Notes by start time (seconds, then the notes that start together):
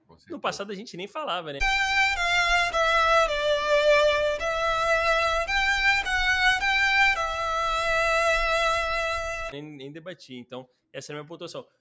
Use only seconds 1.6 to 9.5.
1.60 G5
2.16 F5
2.72 E5
3.27 D5
4.39 E5
5.47 G5
6.05 F#5
6.60 G5
7.15 E5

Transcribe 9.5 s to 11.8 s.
Nem, nem, debatia. Então, essa é a minha pontuação.